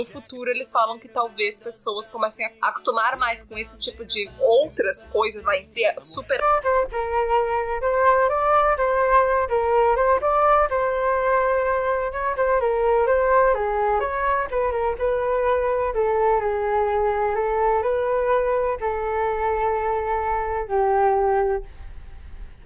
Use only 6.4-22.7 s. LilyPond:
\new Staff \with { instrumentName = "flute" } { \time 4/4 \tempo 4 = 126 d''8 c''8 ais'2 c''4 | d''4 c''4. ais'4 c''8 | d''4 c''2. | cis''8 c''8 ais'4 c''4 gis'4 |
cis''4 b'8 ais'8 b'2 | a'4 gis'2 a'4 | b'2 a'2~ | a'2 g'2 | }